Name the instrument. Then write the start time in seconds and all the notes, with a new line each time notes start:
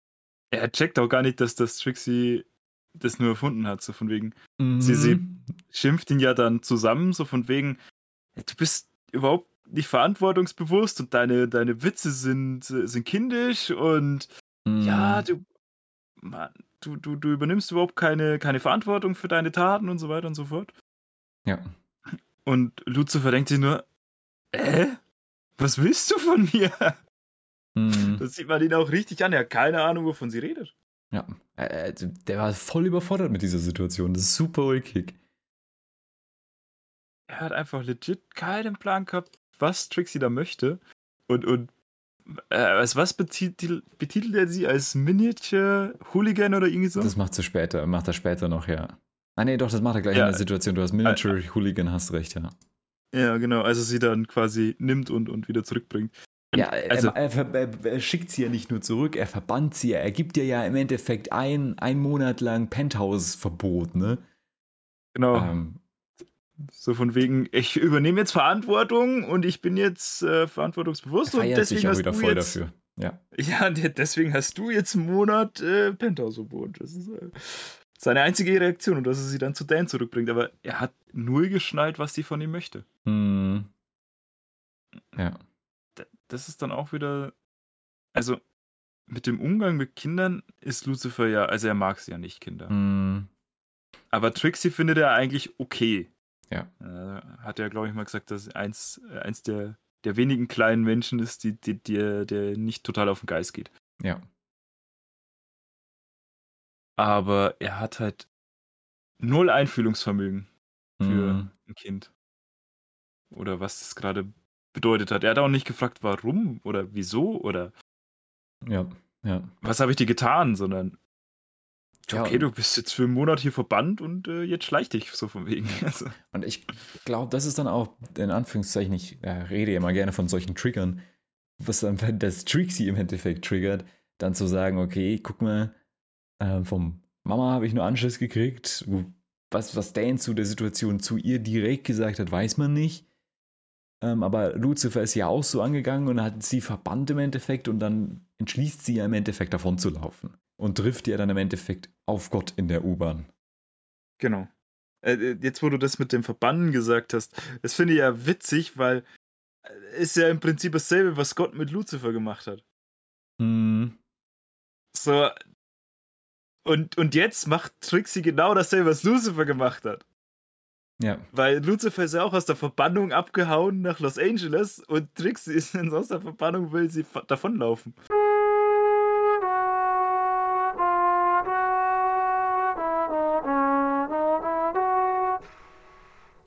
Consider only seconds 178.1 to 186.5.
trombone
178.10 G#4
179.41 F#4
180.77 F4
181.45 F#4
182.76 E4
183.09 D#4
183.43 C#4
184.09 D#4
184.41 E4
184.74 F#4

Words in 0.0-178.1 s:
Er checkt auch gar nicht, dass das Trixie das nur erfunden hat, so von wegen. Mhm. Sie, sie schimpft ihn ja dann zusammen, so von wegen, du bist überhaupt nicht verantwortungsbewusst und deine, deine Witze sind, sind kindisch und mhm. ja, du, man, du, du, du übernimmst überhaupt keine, keine Verantwortung für deine Taten und so weiter und so fort. Ja. Und Lucifer denkt sich nur, äh, was willst du von mir? Mhm. Das sieht man ihn auch richtig an. Er hat keine Ahnung, wovon sie redet. Ja, äh, äh, der war voll überfordert mit dieser Situation. Das ist super ulkig. Er hat einfach legit keinen Plan gehabt, was Trixie da möchte. Und, und äh, als was betitelt, betitelt er sie? Als Miniature-Hooligan oder irgendwie so? Das macht sie später, macht er später noch, ja. Ah, nee, doch, das macht er gleich ja. in der Situation. Du hast Miniature-Hooligan, hast recht, ja. Ja, genau. Also sie dann quasi nimmt und, und wieder zurückbringt. Ja, also, er, er, er, er, schickt sie ja nicht nur zurück, er verbannt sie, er gibt ihr ja im Endeffekt ein, ein Monat lang Penthouse-Verbot, ne? Genau. Ähm, so von wegen, ich übernehme jetzt Verantwortung und ich bin jetzt äh, verantwortungsbewusst und deswegen sich auch hast wieder du voll jetzt, dafür. Ja. ja, deswegen hast du jetzt einen Monat äh, Penthouse-Verbot. Das ist äh, seine einzige Reaktion und dass er sie dann zu Dan zurückbringt. Aber er hat null geschnallt, was sie von ihm möchte. Hm. Ja das ist dann auch wieder, also mit dem Umgang mit Kindern ist Lucifer ja, also er mag sie ja nicht, Kinder. Mm. Aber Trixie findet er eigentlich okay. Ja. Äh, hat er, glaube ich, mal gesagt, dass eins, äh, eins der, der wenigen kleinen Menschen ist, die, die, die, der nicht total auf den Geist geht. Ja. Aber er hat halt null Einfühlungsvermögen für mm. ein Kind. Oder was das gerade bedeutet hat. Er hat auch nicht gefragt, warum oder wieso oder ja, ja. was habe ich dir getan, sondern okay, ja, du bist jetzt für einen Monat hier verbannt und äh, jetzt schleich dich so von wegen. Also. Und ich glaube, das ist dann auch, in Anführungszeichen, ich ja, rede mal gerne von solchen Triggern, was dann das Trixie im Endeffekt triggert, dann zu sagen, okay, guck mal, äh, vom Mama habe ich nur Anschluss gekriegt, was, was Dan zu der Situation zu ihr direkt gesagt hat, weiß man nicht. Ähm, aber Lucifer ist ja auch so angegangen und hat sie verbannt im Endeffekt und dann entschließt sie ja im Endeffekt davon zu laufen und trifft ja dann im Endeffekt auf Gott in der U-Bahn. Genau. Äh, äh, jetzt, wo du das mit dem Verbannen gesagt hast, das finde ich ja witzig, weil äh, ist ja im Prinzip dasselbe, was Gott mit Lucifer gemacht hat. Hm. So. Und, und jetzt macht Trixie genau dasselbe, was Lucifer gemacht hat. Ja. Weil Lucifer ist ja auch aus der Verbannung abgehauen nach Los Angeles und Trixie ist aus der Verbannung, will sie davonlaufen.